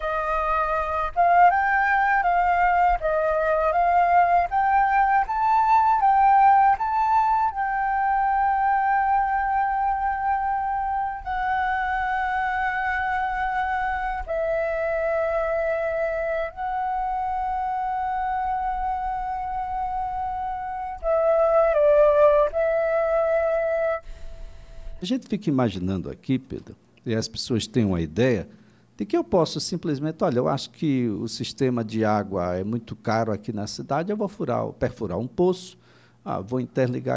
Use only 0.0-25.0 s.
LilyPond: \new Staff \with { instrumentName = "flute" } { \time 4/4 \tempo 4 = 80 dis''4. f''8 g''4 f''4 | dis''4 f''4 g''4 a''4 | g''4 a''4 g''2~ | g''2. fis''4~ |
fis''2. e''4~ | e''2 fis''2~ | fis''1 | e''4 d''4 e''2 | }